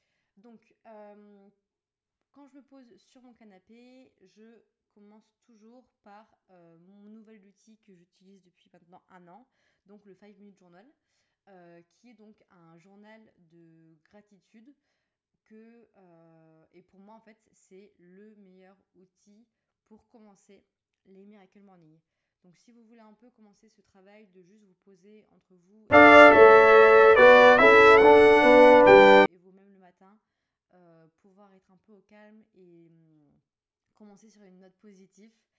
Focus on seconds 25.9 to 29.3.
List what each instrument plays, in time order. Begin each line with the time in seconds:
25.90 tuba D4, trombone A4, horn D5, trumpet F5
26.31 tuba A3, horn C#5, trumpet E5
27.15 tuba B3, trombone F#4, horn B4, trumpet D5
27.58 tuba C#4, trombone E4, horn A4, trumpet E5
27.97 tuba D4, trumpet F#5
28.04 trombone D4
28.42 tuba B3, horn B4
28.86 tuba G3, trumpet G5